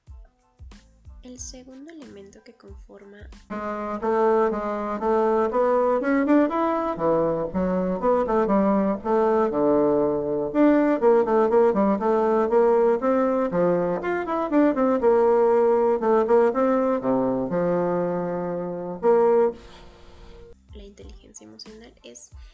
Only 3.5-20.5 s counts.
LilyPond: \new Staff \with { instrumentName = "bassoon" } { \time 4/4 \tempo 4 = 120 gis4 a4 gis4 a4 | b4 cis'8 d'8 e'4 e4 | fis4 b8 a8 g4 a4 | d2 d'4 ais8 a8 |
ais8 g8 a4 ais4 c'4 | f4 f'8 e'8 d'8 c'8 ais4~ | ais4 a8 ais8 c'4 c4 | f2. ais4 | }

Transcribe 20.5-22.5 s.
la inteligencia emocional es